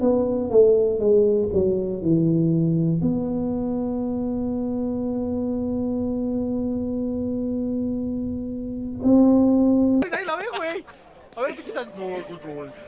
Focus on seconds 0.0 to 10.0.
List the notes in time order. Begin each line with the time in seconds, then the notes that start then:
0.00 B3
0.50 A3
0.99 G#3
1.53 F#3
2.02 E3
3.01 B3
9.03 C4